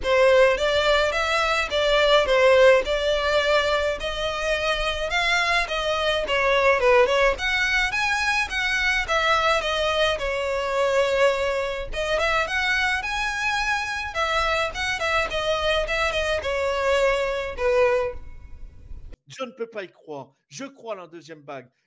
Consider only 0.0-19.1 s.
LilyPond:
\new Staff \with { instrumentName = "violin" } { \time 4/4 \tempo 4 = 106 c''4 d''4 e''4 d''4 | c''4 d''2 dis''4~ | dis''4 f''4 dis''4 cis''4 | b'8 cis''8 fis''4 gis''4 fis''4 |
e''4 dis''4 cis''2~ | cis''4 dis''8 e''8 fis''4 gis''4~ | gis''4 e''4 fis''8 e''8 dis''4 | e''8 dis''8 cis''2 b'4 | }